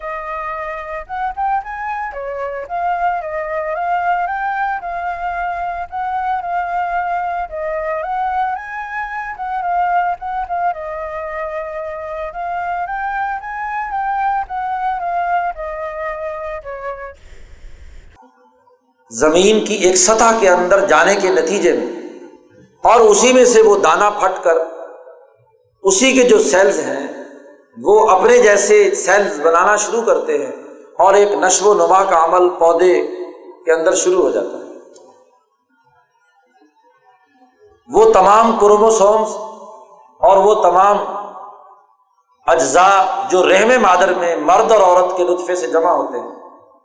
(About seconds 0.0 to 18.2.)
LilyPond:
\new Staff \with { instrumentName = "flute" } { \time 4/4 \tempo 4 = 112 dis''2 fis''8 g''8 gis''4 | cis''4 f''4 dis''4 f''4 | g''4 f''2 fis''4 | f''2 dis''4 fis''4 |
gis''4. fis''8 f''4 fis''8 f''8 | dis''2. f''4 | g''4 gis''4 g''4 fis''4 | f''4 dis''2 cis''4 | }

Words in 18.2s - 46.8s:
زمین کی ایک سطح کے اندر جانے کے نتیجے میں۔ اور اسی میں سے وہ دانا پھٹ کر، اسی کے جو سیلز ہیں، وہ اپنے جیسے سیلز بنانا شروع کرتے ہیں۔ اور ایک نشو و نما کا عمل، پودے کے اندر شروع ہو جاتا ہے۔ وہ تمام کروموسومس اور وہ تمام اجزاء جو رحم مادر میں مرد اور عورت کے لطفے سے جمع ہوتے ہیں،